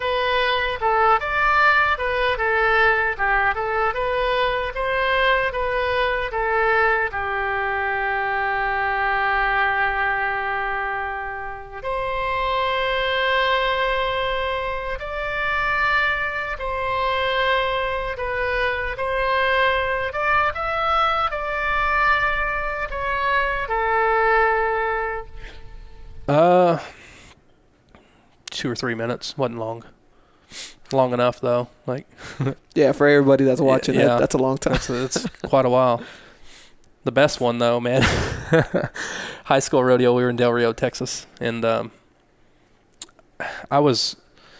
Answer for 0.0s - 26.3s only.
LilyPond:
\new Staff \with { instrumentName = "oboe" } { \time 4/4 \tempo 4 = 76 b'4 a'8 d''4 b'8 a'4 | g'8 a'8 b'4 c''4 b'4 | a'4 g'2.~ | g'2. c''4~ |
c''2. d''4~ | d''4 c''2 b'4 | c''4. d''8 e''4 d''4~ | d''4 cis''4 a'2 | }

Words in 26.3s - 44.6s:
Uh, two or three minutes wasn't long. Long enough though. Like yeah, for everybody that's watching, yeah. that, that's a long time. That's it's quite a while. The best one though, man. High school rodeo. We were in Del Rio, Texas, and um, I was,